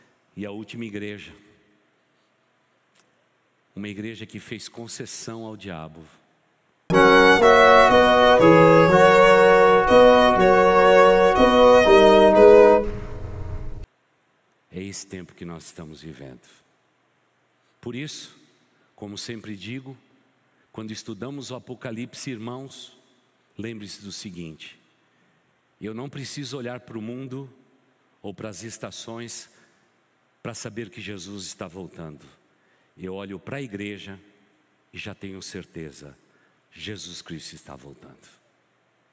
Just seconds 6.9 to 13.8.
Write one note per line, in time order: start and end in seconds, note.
6.90 7.38 F#3
6.90 7.41 C#4
6.90 7.40 A#4
6.90 7.41 F#5
7.38 7.87 A#3
7.38 8.40 F#4
7.38 7.90 C#5
7.38 7.90 E5
7.89 8.38 B3
7.89 8.89 B4
7.89 8.39 D#5
8.39 8.87 E3
8.39 8.89 G#4
8.39 9.86 C#5
8.87 9.86 F#3
8.87 11.84 F#4
8.87 9.86 A#4
9.86 10.35 B3
9.86 10.35 B4
9.86 10.36 D#5
10.35 11.34 F#3
10.35 11.35 A#4
10.35 11.35 C#5
11.35 11.86 B3
11.35 11.85 B4
11.35 12.33 D#5
11.84 12.35 G3
11.84 12.82 D#4
11.84 12.34 A#4
12.34 12.84 G#3
12.34 12.83 G#4
12.34 12.84 B4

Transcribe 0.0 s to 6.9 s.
E a última igreja, uma igreja que fez concessão ao diabo.